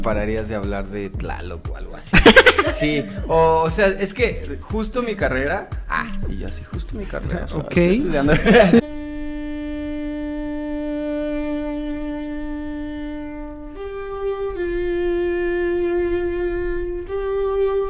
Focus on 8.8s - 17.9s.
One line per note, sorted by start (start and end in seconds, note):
8.80 13.75 D4
13.75 14.56 G4
14.56 17.06 F4
17.07 17.89 G4